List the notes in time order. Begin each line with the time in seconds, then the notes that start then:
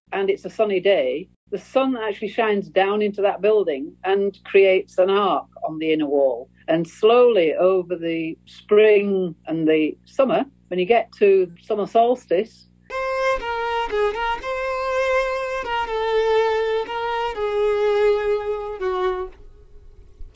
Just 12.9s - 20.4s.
12.90 C5
13.40 A#4
13.90 G#4
14.14 A#4
14.42 C5
15.64 A#4
15.86 A4
16.86 A#4
17.34 G#4
18.79 F#4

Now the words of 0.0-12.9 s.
and it's a sunny day, the sun actually shines down into that building and creates an arc on the inner wall. And slowly over the spring and the summer, when you get to summer solstice,